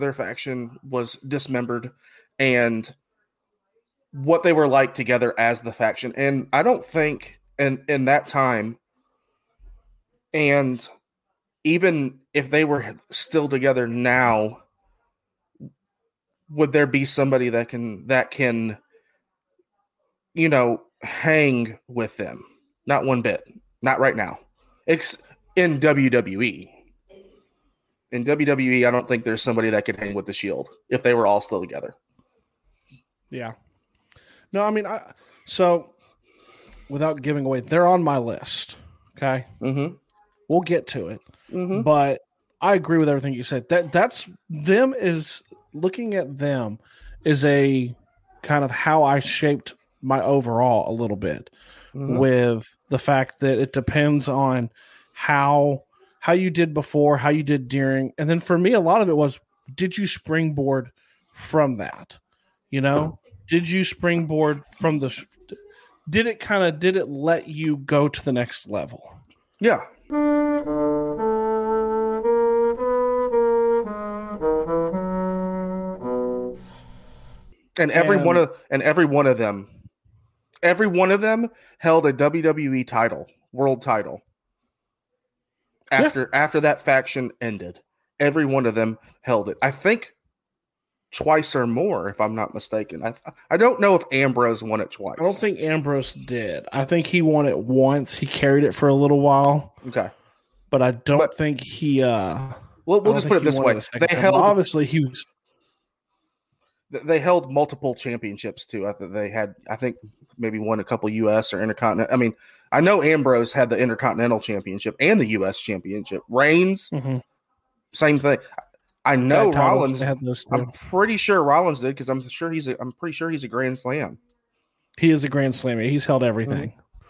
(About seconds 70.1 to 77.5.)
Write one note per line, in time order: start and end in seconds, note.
70.10 70.64 D4
70.64 71.16 D3
71.16 72.21 A3
72.21 72.75 A#3
72.76 73.29 B3
73.29 73.83 A#3
73.83 74.37 G#3
74.40 74.65 D#3
74.65 74.90 E3
74.90 75.98 F#3
75.99 76.52 B2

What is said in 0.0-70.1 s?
their faction was dismembered, and what they were like together as the faction. And I don't think in in that time, and even if they were still together now, would there be somebody that can that can you know, hang with them. Not one bit. Not right now. Ex- in WWE. In WWE, I don't think there's somebody that could hang with the Shield if they were all still together. Yeah. No, I mean, I so without giving away, they're on my list. Okay, Mm-hmm. we'll get to it, Mm-hmm. but I agree with everything you said. That that's them is looking at them is a kind of how I shaped my overall a little bit Mhm. with the fact that it depends on how how you did before, how you did during, and then for me, a lot of it was did you springboard from that? You know, did you springboard from the did it kind of did it let you go to the next level? Yeah,